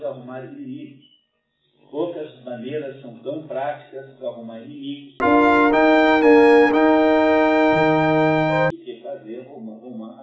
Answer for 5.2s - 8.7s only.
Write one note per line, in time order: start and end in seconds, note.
5.20 5.73 D4
5.20 5.70 F4
5.20 8.46 A#4
5.20 5.71 F5
5.72 6.21 D#4
5.72 6.22 D#4
5.72 6.22 G5
6.21 6.71 A#3
6.21 6.72 D4
6.21 6.72 G#5
6.72 7.72 D#4
6.72 8.70 D#4
6.72 8.70 G5
7.72 8.70 D#3
8.48 8.70 C5